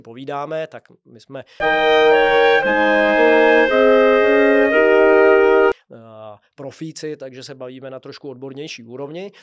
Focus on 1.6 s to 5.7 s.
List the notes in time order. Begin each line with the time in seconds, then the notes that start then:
1.60 D#3 A#4 D#5 G5
2.12 C#5
2.61 G#3 D#4 C5 G#5
3.16 A#3
3.67 C4 G#4 D#5
4.21 C#4
4.70 D#4 G4 A#4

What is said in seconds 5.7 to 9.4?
uh, profíci, takže se bavíme na trošku odbornější úrovni,